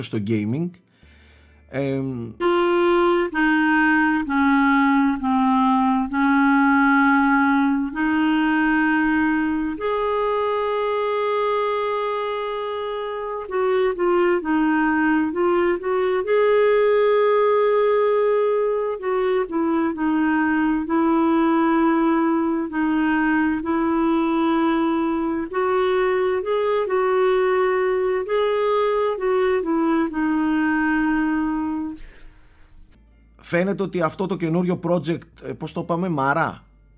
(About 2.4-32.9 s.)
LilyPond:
\new Staff \with { instrumentName = "clarinet" } { \time 4/4 \tempo 4 = 65 f'4 dis'4 cis'4 c'4 | cis'2 dis'2 | gis'1 | fis'8 f'8 dis'4 f'8 fis'8 gis'4~ |
gis'2 fis'8 e'8 dis'4 | e'2 dis'4 e'4~ | e'4 fis'4 gis'8 fis'4. | gis'4 fis'8 e'8 dis'2 | }